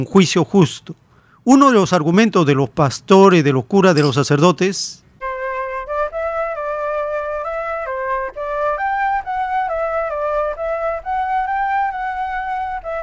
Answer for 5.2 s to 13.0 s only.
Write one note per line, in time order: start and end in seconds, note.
5.20 5.86 C5
5.86 6.09 D5
6.11 6.55 E5
6.55 7.44 D5
7.44 7.86 E5
7.86 8.30 C5
8.35 8.77 D5
8.77 9.22 G5
9.24 9.68 F#5
9.68 10.09 E5
10.09 10.54 D5
10.56 11.01 E5
11.03 11.46 F#5
11.46 11.91 G5
11.91 12.80 F#5
12.83 13.03 E5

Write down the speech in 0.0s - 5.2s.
juicio justo. Uno de los argumentos de los pastores, de los curas, de los sacerdotes,